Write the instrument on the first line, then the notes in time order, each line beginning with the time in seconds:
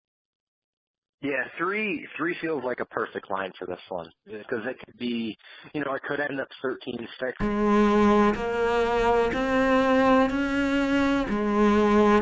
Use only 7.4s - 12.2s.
cello
7.40 G#3
8.35 A#3
9.33 C4
10.29 C#4
11.29 G#3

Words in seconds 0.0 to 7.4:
Yeah, three three feels like a perfect line for this one because it could be, you know, it could end up thirteen six.